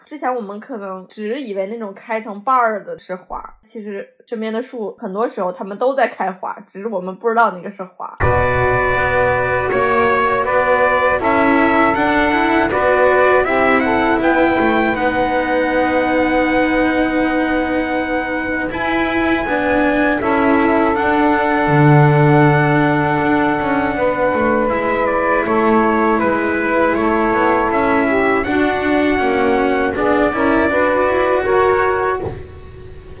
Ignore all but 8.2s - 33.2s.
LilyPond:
<<
  \new Staff \with { instrumentName = "trumpet" } { \time 4/4 \tempo 4 = 80 d''2 cis''4 d''4 | e''4 fis''4 d''4 e''8 fis''8 | g''4 fis''2.~ | fis''2 gis''2 |
e''4 fis''2.~ | fis''2 e''8 d''8 cis''4 | b'4 cis''4 e''4 fis''4~ | fis''4 d''2 cis''4 | }
  \new Staff \with { instrumentName = "saxophone" } { \time 4/4 b'2 cis''4 b'4 | a'2 b'4 g'8 a'8 | b'1~ | b'1 |
a'1~ | a'4 b'2 a'4 | b'4 a'4. g'8 fis'4~ | fis'4 gis'8 ais'8 b'4 ais'4 | }
  \new Staff \with { instrumentName = "cello" } { \time 4/4 fis'1 | e'4 d'8 e'8 fis'4 e'4~ | e'4 dis'2.~ | dis'2 e'4 d'4 |
e'4 d'2.~ | d'2 e'2~ | e'2. d'4 | cis'4 d'8 e'8 fis'2 | }
  \new Staff \with { instrumentName = "double bass" } { \time 4/4 b,4 b4 ais4 b4 | cis'4 d'4 b4 c'4 | b8 a8 b2.~ | b2 e'4 b4 |
cis'4 d'4 d2 | d'8 cis'8 b8 a8 gis4 a4 | gis4 a8 b8 cis'4 d'4 | ais4 b8 cis'8 d'8 e'8 fis'4 | }
>>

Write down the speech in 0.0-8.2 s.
之前我们可能只以为那种开成瓣儿的是花，其实身边的树很多时候它们都在开花，只是我们不知道那个是花。